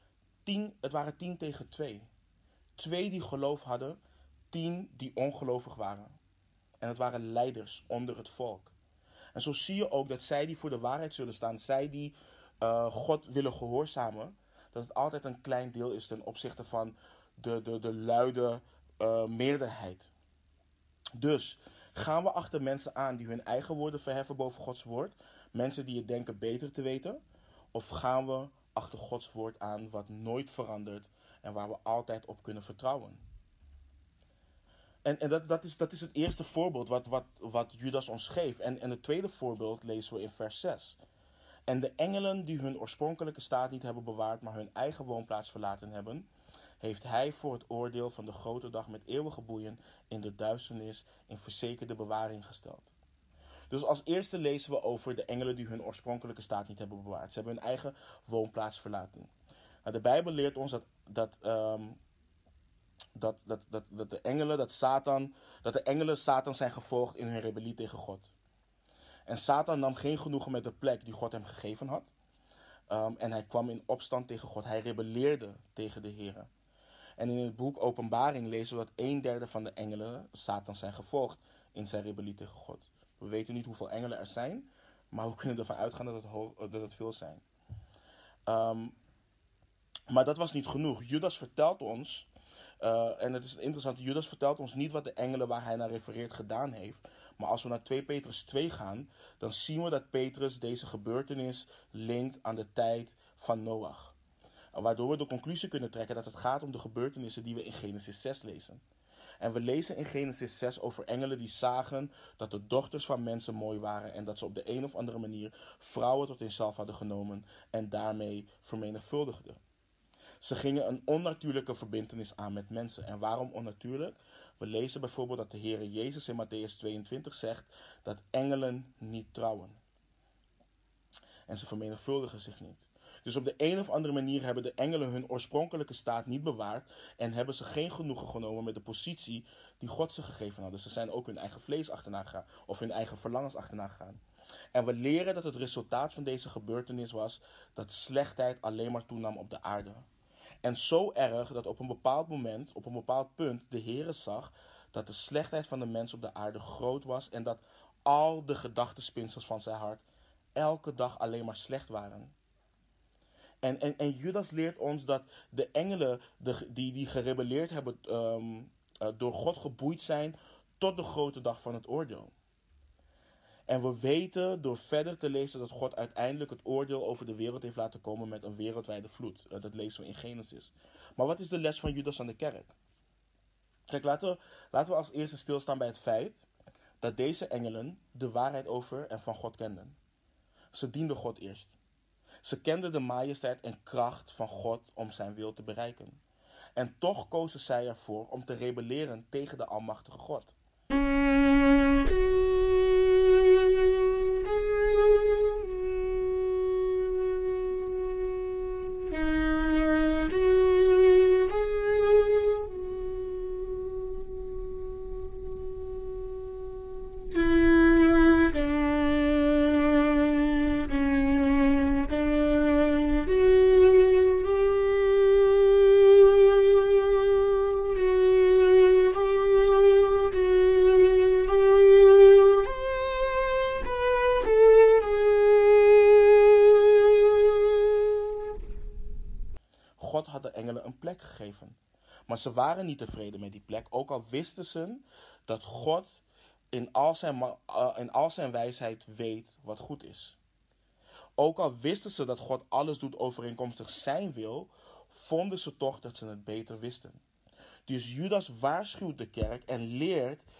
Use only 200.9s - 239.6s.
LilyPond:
\new Staff \with { instrumentName = "viola" } { \time 4/4 \tempo 4 = 51 cis'4 fis'2 gis'4 | fis'2. dis'4 | fis'4 gis'4 fis'2~ | fis'2 e'4 d'4~ |
d'4 cis'4 d'4 fis'4 | g'2. fis'4 | g'4 fis'4 g'4 c''4 | b'8 a'8 gis'2. | }